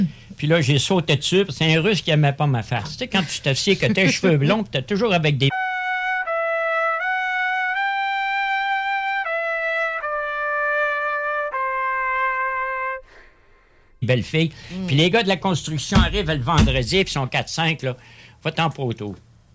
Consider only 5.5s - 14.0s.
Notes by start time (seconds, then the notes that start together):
5.50 F#5
6.26 E5
7.00 F#5
7.75 G5
9.25 E5
10.02 D5
11.52 C5